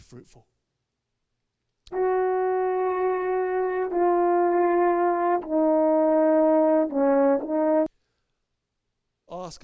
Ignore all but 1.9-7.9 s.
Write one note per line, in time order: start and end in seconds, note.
1.92 3.91 F#4
3.91 5.41 F4
5.41 6.90 D#4
6.90 7.40 C#4
7.41 7.86 D#4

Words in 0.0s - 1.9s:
fruitful.